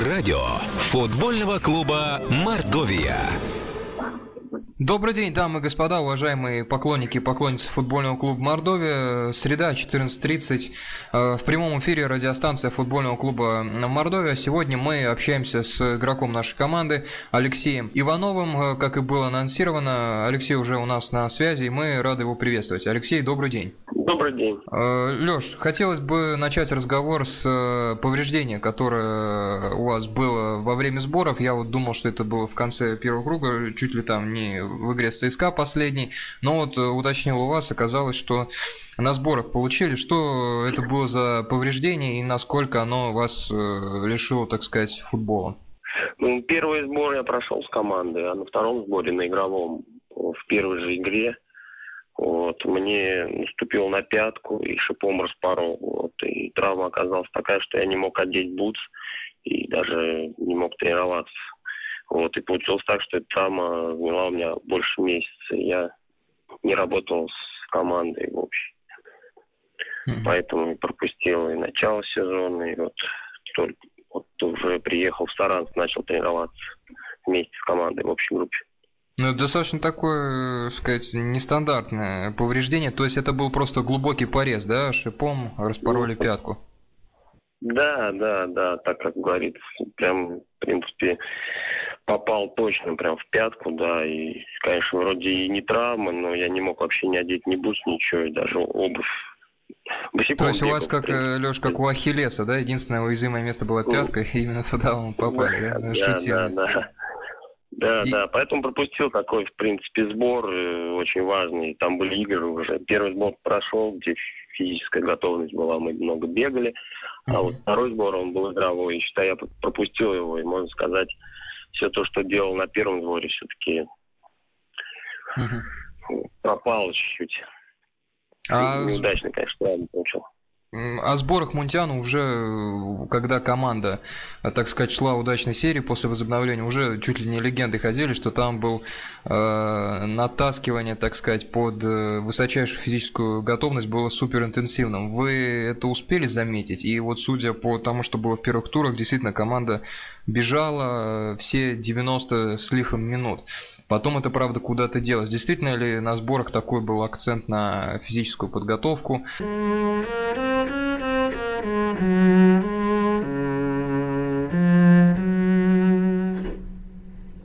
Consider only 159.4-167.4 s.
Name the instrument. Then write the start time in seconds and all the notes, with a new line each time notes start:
cello
159.40 G#3
160.04 A#3
160.35 C4
160.69 C#4
161.00 C4
161.34 A#3
161.63 G#3
161.99 F#3
162.61 G#3
163.22 C#3
164.52 F3
165.16 F#3